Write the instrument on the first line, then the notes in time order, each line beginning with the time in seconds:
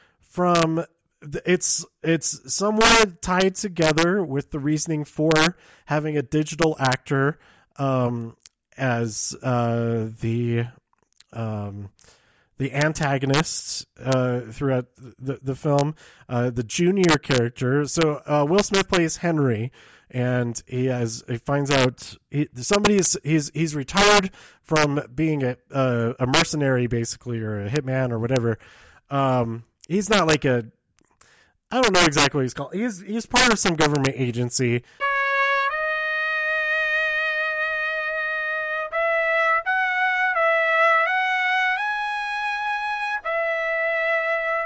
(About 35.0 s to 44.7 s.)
trumpet
35.00 C#5
35.69 D#5
38.91 E5
39.65 F#5
40.34 E5
41.06 F#5
41.77 G#5
43.24 E5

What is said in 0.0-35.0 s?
from it's it's somewhat tied together with the reasoning for having a digital actor um, as uh, the um, the antagonists uh, throughout the, the film, uh, the junior character. So uh, Will Smith plays Henry, and he has he finds out he, somebody's he's he's retired from being a a mercenary basically or a hitman or whatever. Um, he's not like a I don't know exactly what he's called. He's he's part of some government agency,